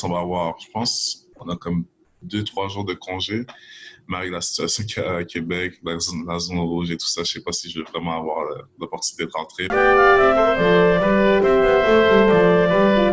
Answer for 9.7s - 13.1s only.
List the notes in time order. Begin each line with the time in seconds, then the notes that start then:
9.70 B3 G4 D5 G5
9.95 F5
10.16 C4 E5
10.35 A4 C5
10.45 A#4
10.56 F3 A4 D5
10.99 G3 G4 B4
11.42 C4 C5 E5
11.62 B3
11.84 A3 A4
12.08 G3
12.28 F3 D5
12.69 G3 G4 B4
12.96 F4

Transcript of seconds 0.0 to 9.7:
On va avoir, je pense, on a comme deux, trois jours de congé. Mais avec la situation qu'il y a à Québec, la zone, rouge et tout ça, je sais pas si je vais vraiment avoir l'opportunité de rentrer.